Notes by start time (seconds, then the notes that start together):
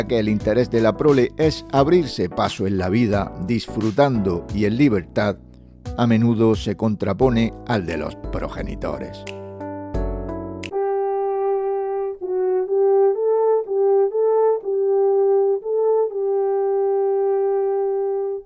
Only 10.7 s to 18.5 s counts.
10.71 G4
12.21 F#4
12.67 G4
13.15 A4
13.66 G4
14.11 A4
14.63 G4
15.62 A4
16.10 G4